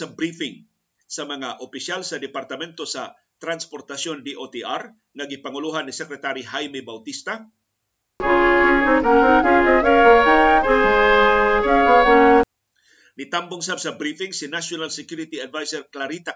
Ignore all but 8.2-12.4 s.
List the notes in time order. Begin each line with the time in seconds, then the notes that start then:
8.20 C#3 F4 G#4 C#5
8.62 C#4
8.81 C4 D#4
9.02 A#3 C#4 A#4 F#5
9.21 C4 D#4
9.42 C#4 F4 G#4 F5
9.63 C4 D#5
9.81 C#4 A#4 C#5 F5
10.04 A#3
10.25 D#4 G5
10.62 C4 G#4 C5 G#5
10.83 G#3
11.62 C#4 C#5 F5
11.85 B3
12.02 A#3 C#4 F#5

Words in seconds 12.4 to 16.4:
Nitambong sab sa briefing si National Security Advisor Clarita